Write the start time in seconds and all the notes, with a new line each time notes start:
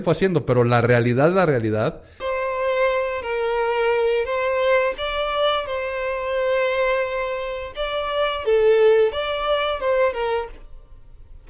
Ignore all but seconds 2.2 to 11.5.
2.20 C5
3.22 A#4
4.25 C5
4.97 D5
5.65 C5
7.75 D5
8.44 A4
9.12 D5
9.80 C5
10.13 A#4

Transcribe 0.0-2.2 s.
fue haciendo. Pero la realidad, la realidad